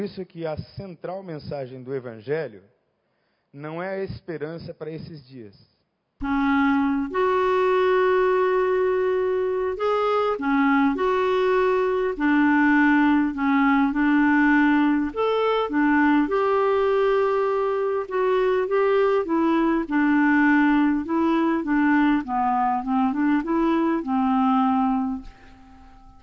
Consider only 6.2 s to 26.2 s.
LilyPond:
\new Staff \with { instrumentName = "clarinet" } { \time 4/4 \tempo 4 = 101 cis'4. fis'2~ fis'8~ | fis'2 gis'4 cis'4 | fis'2 d'2 | cis'4 d'2 a'4 |
d'4 g'2. | fis'4 g'4 e'4 d'4~ | d'4 e'4 d'4 b4 | c'8 d'8 e'4 c'2 | }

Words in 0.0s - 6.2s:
isso que a central mensagem do Evangelho não é a esperança para esses dias,